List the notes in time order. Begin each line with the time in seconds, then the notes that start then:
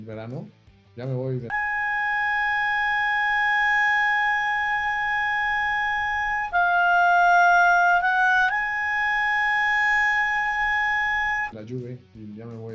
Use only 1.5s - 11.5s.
1.50 G#5
6.51 F5
8.00 F#5
8.49 G#5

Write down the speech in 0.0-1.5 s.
verano. Ya me voy de